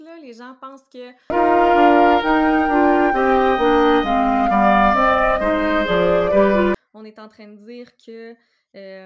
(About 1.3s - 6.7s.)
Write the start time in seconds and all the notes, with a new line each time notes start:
1.30 D#4 F4 A#4 F5
1.74 D4
2.21 D#4 G5
2.68 D4 F4
3.12 C4 G4 D#5
3.57 A#3 D4
4.03 G#3 C4 F5
4.48 G3 B3 D5
4.93 C4 D#5
5.39 G#3 D#4 C5
5.84 F3 G#4 D5
6.30 G3 G4 B4
6.54 F4